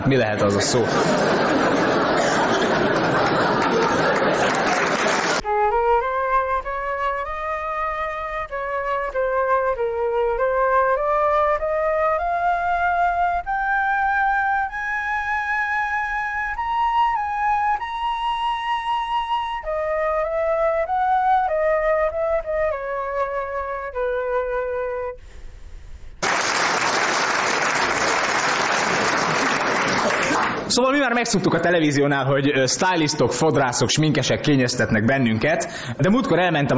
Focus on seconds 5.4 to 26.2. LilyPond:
\new Staff \with { instrumentName = "flute" } { \time 4/4 \tempo 4 = 97 gis'8 ais'8 c''4 cis''4 dis''4~ | dis''4 cis''4 c''4 ais'4 | c''4 d''4 dis''4 f''4~ | f''4 g''2 gis''4~ |
gis''2 ais''4 gis''4 | ais''2. dis''4 | e''4 fis''4 dis''4 e''8 dis''8 | cis''2 b'2 | }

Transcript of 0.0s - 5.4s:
mi lehet az a szó?